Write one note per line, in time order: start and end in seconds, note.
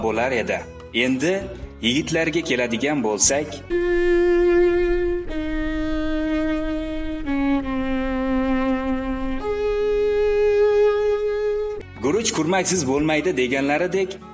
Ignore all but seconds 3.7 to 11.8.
3.70 5.25 F4
5.29 7.24 D#4
7.24 7.63 C#4
7.63 9.40 C4
9.40 11.77 G#4